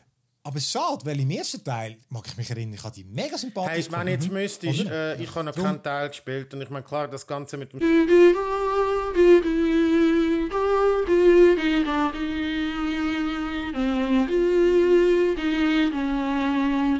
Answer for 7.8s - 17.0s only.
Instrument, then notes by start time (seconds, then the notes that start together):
viola
7.80 E4
8.08 F4
8.33 G4
9.14 F4
9.42 E4
10.51 G4
11.07 F4
11.57 D#4
11.85 D4
12.13 D#4
13.73 C4
14.27 F4
15.37 D#4
15.91 C#4